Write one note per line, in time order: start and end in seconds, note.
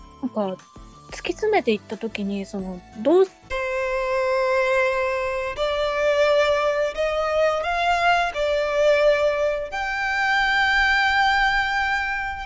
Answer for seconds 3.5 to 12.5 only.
3.50 5.56 C5
5.56 6.94 D5
6.95 7.63 D#5
7.63 8.32 F5
8.34 9.70 D5
9.70 12.46 G5